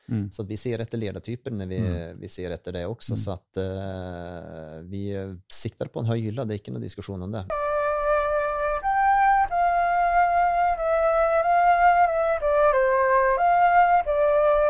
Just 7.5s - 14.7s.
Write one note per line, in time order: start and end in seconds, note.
7.50 8.80 D5
8.81 9.47 G5
9.50 10.77 F5
10.77 11.42 E5
11.42 12.06 F5
12.06 12.39 E5
12.41 12.72 D5
12.72 13.37 C5
13.37 14.02 F5
14.05 14.69 D5